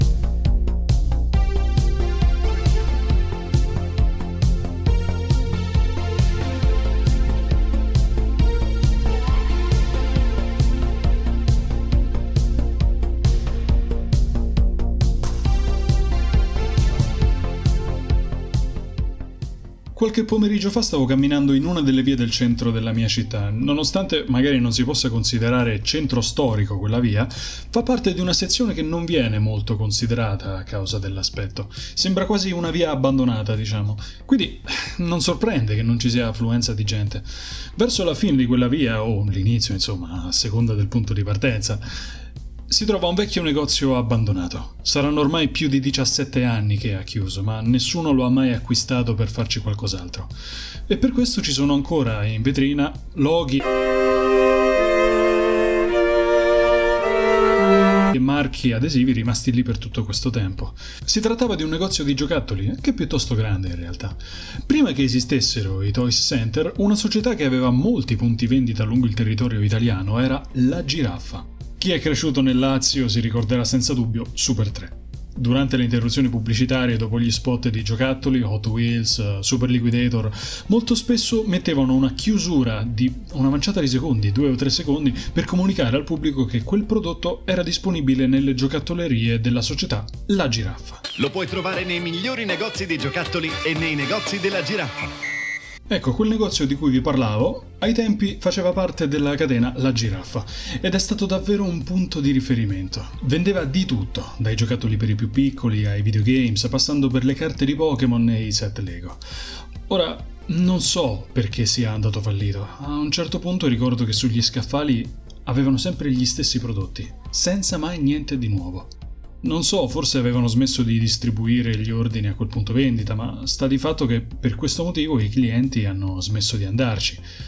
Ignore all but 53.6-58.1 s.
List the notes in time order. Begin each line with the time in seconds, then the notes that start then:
53.60 C4 G4 C5 D#5
54.75 A3 F4
55.87 A#3 A#4 D5
57.00 A3 G4 E5
57.57 G3